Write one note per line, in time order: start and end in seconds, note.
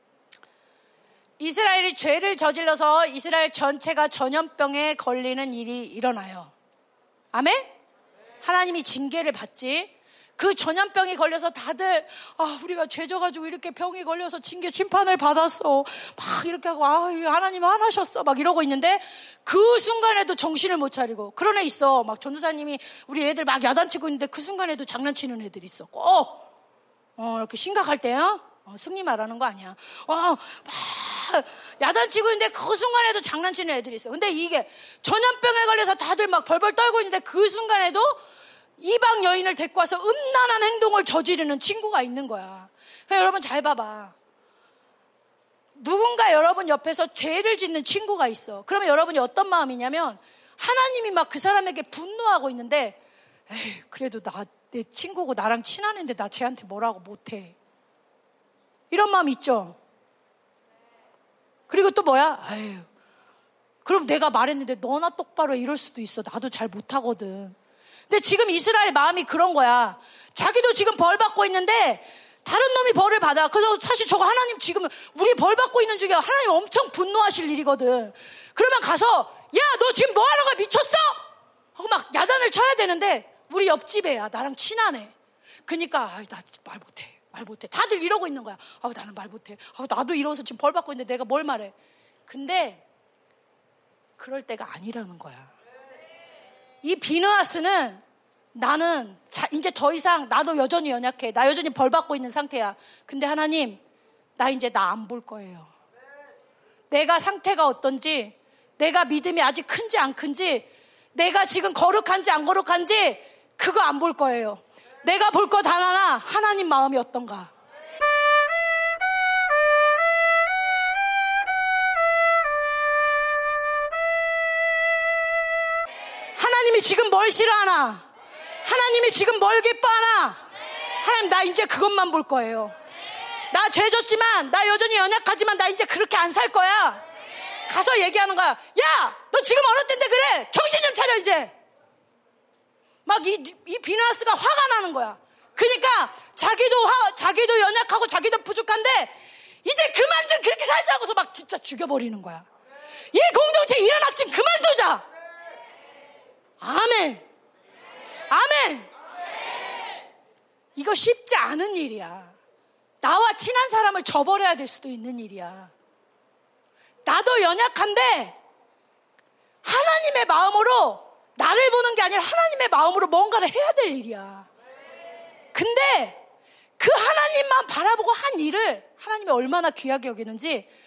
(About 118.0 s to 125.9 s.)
118.00 118.48 D5
118.48 118.97 E5
119.00 119.49 F#5
119.49 119.97 D5
119.97 120.46 E5
120.46 120.95 F#5
120.95 121.44 G5
121.46 121.95 F#5
121.95 122.43 E5
122.43 123.91 D5
123.91 125.86 E5